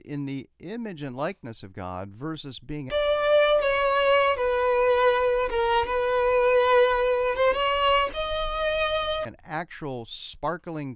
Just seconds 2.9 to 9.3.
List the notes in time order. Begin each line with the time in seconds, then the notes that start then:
2.90 D5
3.61 C#5
4.36 B4
5.50 A#4
5.86 B4
7.35 C5
7.53 C#5
8.13 D#5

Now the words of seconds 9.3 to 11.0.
an actual sparkling